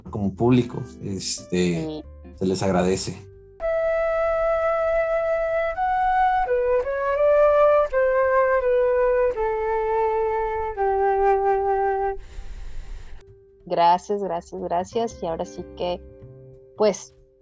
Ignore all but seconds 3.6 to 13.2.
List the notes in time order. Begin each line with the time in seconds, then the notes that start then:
3.60 E5
5.74 F#5
6.46 B4
6.83 C#5
7.16 D5
7.92 C5
8.61 B4
9.35 A4
10.75 G4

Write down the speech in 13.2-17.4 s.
Gracias, gracias, gracias. Y ahora sí que, pues,